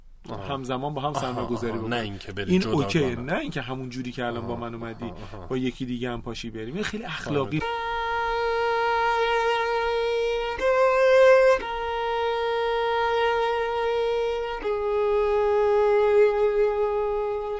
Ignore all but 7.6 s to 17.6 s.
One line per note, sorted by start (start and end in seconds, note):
7.60 10.57 A#4
10.59 11.59 C5
11.60 14.60 A#4
14.62 17.60 G#4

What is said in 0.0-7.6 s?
همزمان با هم سرمایه گذاری بکن نه اینکه بری این okay. نه اینکه همون جوری که الان با من اومدی آها. با یکی دیگه هم پاشی بریم این خیلی اخلاقی.